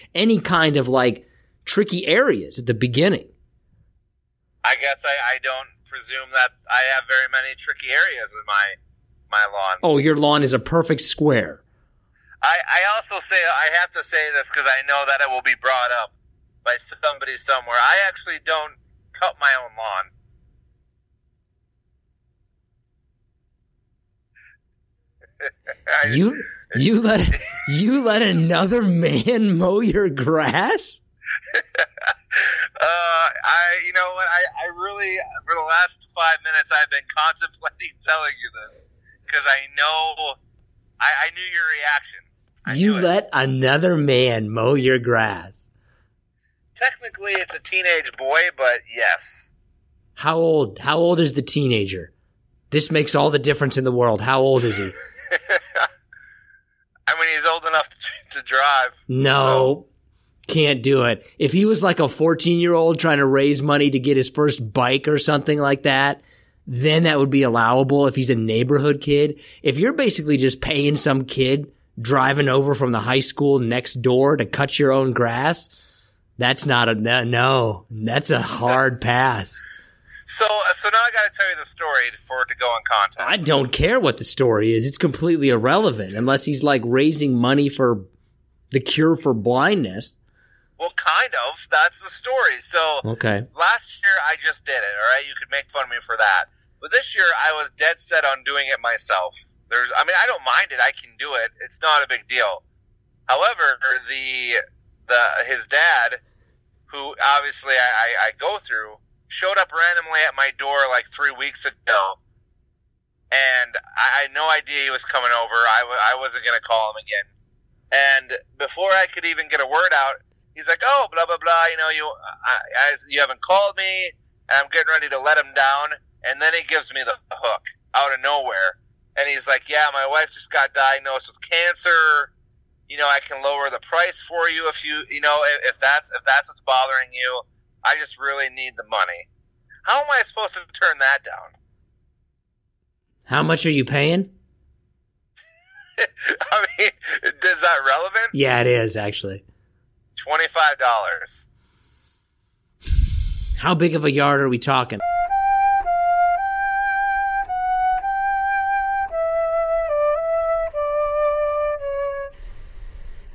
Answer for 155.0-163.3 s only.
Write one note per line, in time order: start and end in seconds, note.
155.00 155.27 F5
155.29 155.83 G5
155.84 156.37 F5
156.37 157.45 G5
157.46 158.00 F#5
158.01 159.09 G5
159.10 159.89 E5
159.89 160.15 D5
160.15 160.69 E5
160.72 161.78 D5
161.78 162.32 C#5